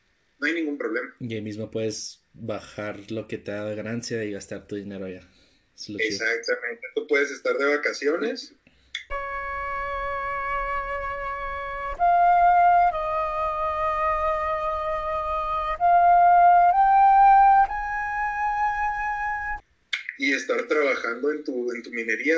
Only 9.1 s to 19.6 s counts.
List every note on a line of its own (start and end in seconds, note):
9.10 11.96 C#5
11.98 12.91 F5
12.91 15.77 D#5
15.78 16.71 F5
16.71 17.67 G5
17.68 19.58 G#5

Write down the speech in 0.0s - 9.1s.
No hay ningún problema. Y ahí mismo puedes bajar lo que te da ganancia y gastar tu dinero allá. Exactamente. Tú puedes estar de vacaciones